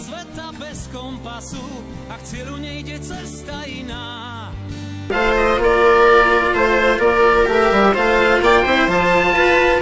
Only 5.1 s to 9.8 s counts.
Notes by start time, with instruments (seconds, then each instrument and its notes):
5.10 bassoon A3, cello F4, viola C5, oboe F5
5.36 oboe D#5
5.58 bassoon A#3, oboe D5
5.64 viola A#4
6.54 bassoon A3, viola C5, oboe C5
6.98 bassoon A#3, viola A#4, oboe D5
7.45 bassoon A3, cello G4
7.52 oboe E5
7.71 bassoon G3
7.93 bassoon A3, cello F4, viola C5, oboe F5
8.40 bassoon A#3, viola D5, oboe G5
8.61 bassoon C4, cello E4, viola C5
8.87 bassoon F3, cello F4, oboe A5
9.34 bassoon F4, viola B4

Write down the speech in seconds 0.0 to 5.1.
sveta bez kompasu a k cieľu nejde cesta iná.